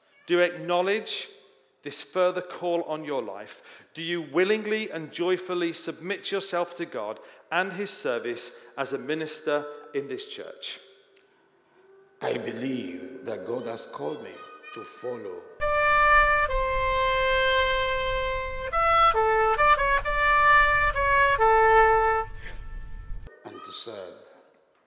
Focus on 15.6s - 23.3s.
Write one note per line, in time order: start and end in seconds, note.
15.60 16.48 D5
16.48 18.71 C5
18.72 19.14 E5
19.14 19.57 A4
19.57 19.77 D5
19.77 19.99 C#5
20.04 20.93 D5
20.94 21.38 C#5
21.38 22.27 A4